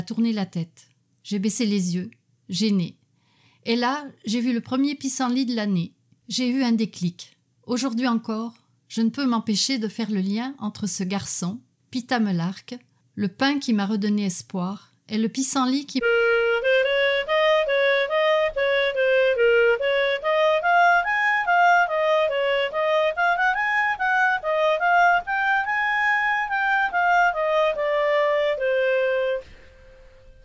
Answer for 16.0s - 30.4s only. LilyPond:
\new Staff \with { instrumentName = "clarinet" } { \time 4/4 \tempo 4 = 143 ais'4. c''8 cis''4 dis''4 | cis''4 dis''4 cis''4 c''4 | ais'4 cis''4 dis''4 f''4 | gis''4 f''4 dis''4 cis''4 |
dis''4 f''8 fis''8 gis''4 fis''4 | dis''4 f''4 g''4 gis''4~ | gis''4 g''4 f''4 dis''4 | d''2 c''2 | }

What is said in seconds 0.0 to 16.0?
a tourné la tête. J'ai baissé les yeux, gêné. Et là, j'ai vu le premier pissenlit de l'année. J'ai eu un déclic. Aujourd'hui encore, je ne peux m'empêcher de faire le lien entre ce garçon, Pita le pain qui m'a redonné espoir, et le pissenlit qui